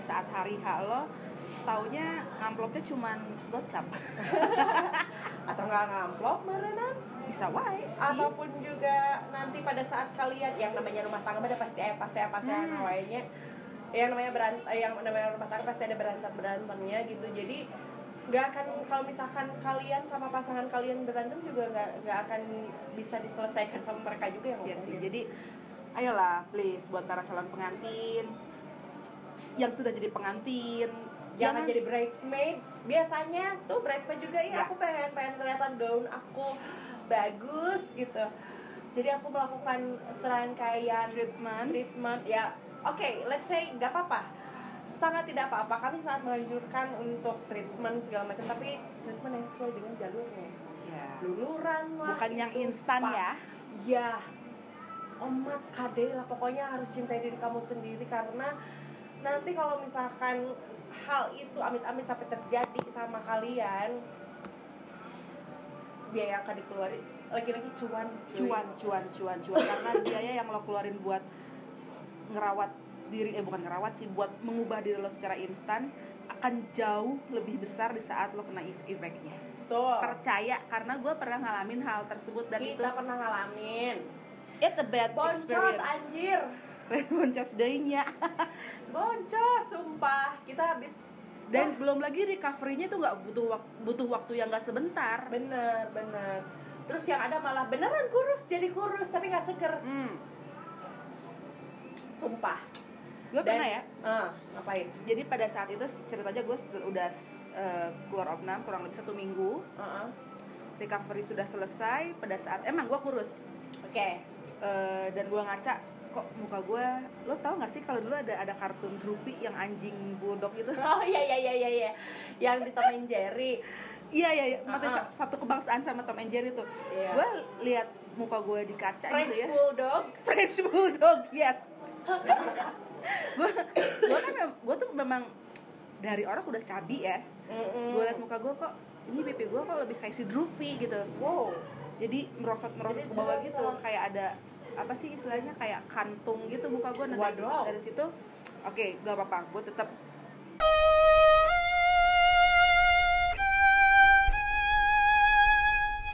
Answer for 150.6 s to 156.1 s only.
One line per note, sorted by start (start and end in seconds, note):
150.60 151.49 D#5
151.49 153.33 F5
153.37 154.29 G5
154.31 156.13 G#5